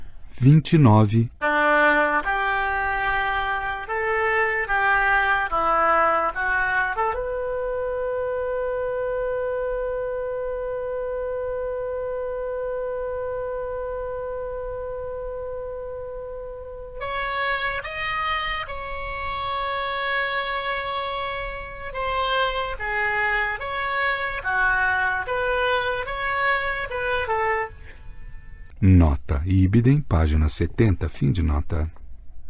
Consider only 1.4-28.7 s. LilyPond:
\new Staff \with { instrumentName = "oboe" } { \time 4/4 \tempo 4 = 73 d'4 g'2 a'4 | g'4 e'4 fis'8. a'16 b'4~ | b'1~ | b'1~ |
b'2. cis''4 | dis''4 cis''2.~ | cis''4 c''4 gis'4 cis''4 | fis'4 b'4 cis''4 b'8 a'8 | }